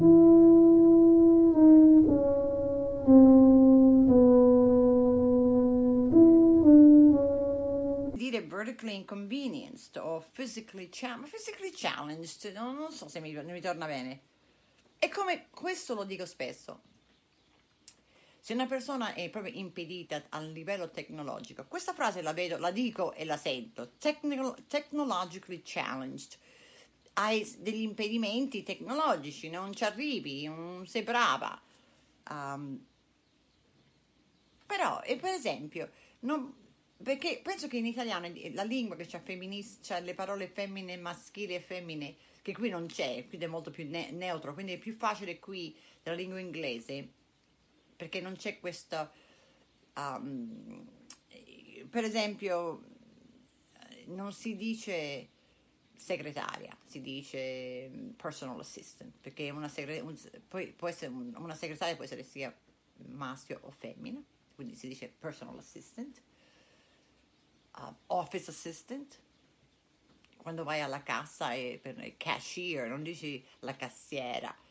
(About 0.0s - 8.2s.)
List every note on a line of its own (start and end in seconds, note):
0.00 1.52 E4
1.52 2.03 D#4
2.07 3.05 C#4
3.05 4.07 C4
4.08 6.11 B3
6.12 6.62 E4
6.62 7.10 D4
7.10 8.12 C#4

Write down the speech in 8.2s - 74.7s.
dire vertically inconvenienced o physically challenged, physically challenged, non, non so se mi, mi torna bene. E come questo lo dico spesso, se una persona è proprio impedita a livello tecnologico, questa frase la vedo, la dico e la sento, technologically challenged, hai degli impedimenti tecnologici, non ci arrivi, non sei brava. Um, però, e per esempio, non- perché penso che in italiano la lingua che c'ha, femminis- c'ha le parole femmine, maschili e femmine che qui non c'è, qui è molto più ne- neutro, quindi è più facile qui della lingua inglese perché non c'è questo, um, per esempio, non si dice segretaria, si dice personal assistant, perché una, segre- un, poi, un, una segretaria può essere sia maschio o femmina, quindi si dice personal assistant, uh, office assistant, quando vai alla cassa e per cashier, non dici la cassiera,